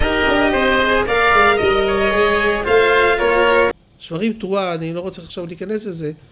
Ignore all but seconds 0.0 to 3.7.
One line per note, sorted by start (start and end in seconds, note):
0.00 0.23 D#4
0.00 0.80 G4
0.00 0.50 A#4
0.00 1.02 D#5
0.27 0.53 D4
0.52 1.06 C4
0.52 1.05 C5
0.80 1.06 G#4
1.06 1.33 A#3
1.06 2.11 A#4
1.06 1.56 D5
1.06 1.58 F5
1.33 1.59 G#3
1.56 2.12 G3
1.56 1.82 D#5
1.56 2.64 D#5
1.87 2.64 C#5
2.11 2.65 G#3
2.11 2.64 G#4
2.64 3.20 A3
2.64 3.70 F4
2.64 3.17 C5
2.64 3.18 F5
3.18 3.71 A#3
3.18 3.71 A#4
3.18 3.71 C#5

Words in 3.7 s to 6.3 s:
שברים תרועה, אני לא רוצה עכשיו להיכנס לזה,